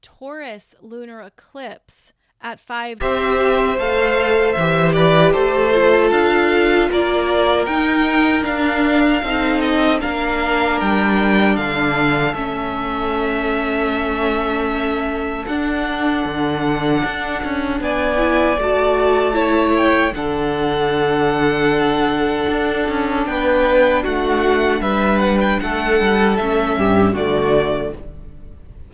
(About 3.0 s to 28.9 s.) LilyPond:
<<
  \new Staff \with { instrumentName = "violin" } { \time 4/4 \tempo 4 = 77 e''4 f''4 e''8 d''8 c''4 | f''4 d''4 g''4 f''4~ | f''8 dis''8 f''4 g''4 f''4 | e''1 |
fis''2. gis''4 | a''4. g''8 fis''2~ | fis''2 g''4 fis''4 | e''8 fis''16 g''16 fis''4 e''4 d''4 | }
  \new Staff \with { instrumentName = "violin" } { \time 4/4 c''2~ c''8 b'8 a'4~ | a'4 ais'2. | a'4 ais'2 a'4~ | a'1~ |
a'2. d''4~ | d''4 cis''4 a'2~ | a'2 b'4 fis'4 | b'4 a'4. g'8 fis'4 | }
  \new Staff \with { instrumentName = "viola" } { \time 4/4 g'4 a'4 g'4. f'8~ | f'2 dis'4 d'4 | dis'4 d'2. | cis'1 |
d'2.~ d'8 e'8 | fis'4 e'4 d'2~ | d'1~ | d'2 cis'4 a4 | }
  \new Staff \with { instrumentName = "cello" } { \time 4/4 c'4 a4 e4 a4 | d'4 ais4 dis'4 d'4 | c'4 ais4 g4 d4 | a1 |
d'4 d4 d'8 cis'8 b4 | a2 d2~ | d4 d'8 cis'8 b4 a4 | g4 a8 g8 a8 g,8 d4 | }
>>